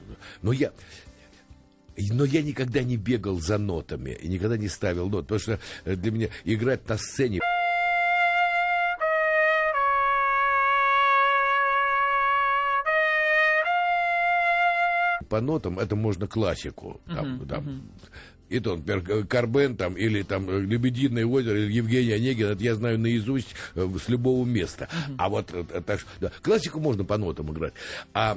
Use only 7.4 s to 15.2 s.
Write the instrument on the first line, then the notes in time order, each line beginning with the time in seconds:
trumpet
7.40 F5
8.99 D#5
9.73 C#5
12.85 D#5
13.64 F5